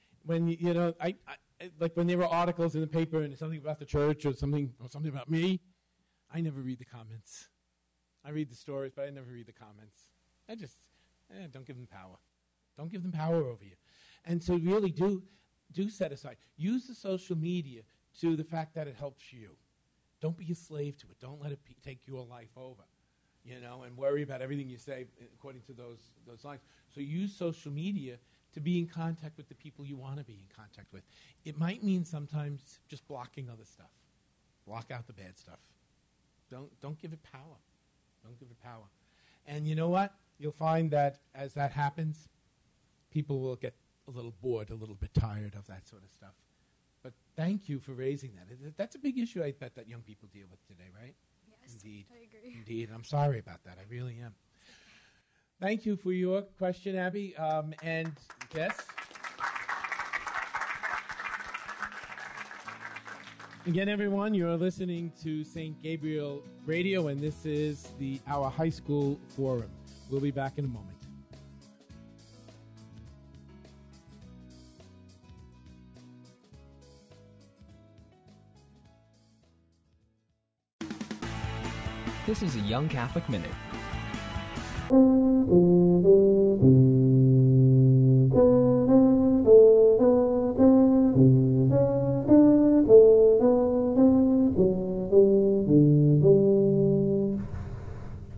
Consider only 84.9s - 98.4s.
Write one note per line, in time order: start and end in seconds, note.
84.90 85.47 C4
85.49 86.02 F3
86.02 86.59 G3
86.61 88.31 C3
88.34 88.87 B3
88.87 89.43 C4
89.44 89.98 A3
89.98 90.55 B3
90.57 91.14 C4
91.14 91.69 C3
91.69 92.26 C#4
92.27 92.84 D4
92.87 93.40 A3
93.40 93.95 B3
93.95 94.52 C4
94.56 95.10 F#3
95.10 95.66 G3
95.66 96.21 D3
96.21 97.34 G3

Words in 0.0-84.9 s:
when you, know, I, I like when there were articles in the paper and something about the church or something or something about me, I never read the comments. I read the stories, but I never read the comments. I just eh, don't give them power. Don't give them power over you. And so really do do set aside. Use the social media to the fact that it helps you. Don't be a slave to it. Don't let it pe- take your life over. You know, and worry about everything you say according to those those lines. So use social media to be in contact with the people you want to be in contact with. It might mean sometimes just blocking other stuff. Block out the bad stuff. Don't don't give it power. Don't give it power. And you know what? You'll find that as that happens, people will get a little bored, a little bit tired of that sort of stuff. But thank you for raising that. That's a big issue I bet that young people deal with today, right? Yes, Indeed. I agree. Indeed. I'm sorry about that. I really am. Thank you for your question, Abby. Um, and yes. Again, everyone, you're listening to St. Gabriel Radio, and this is the our high school forum. We'll be back in a moment. This is a Young Catholic Minute.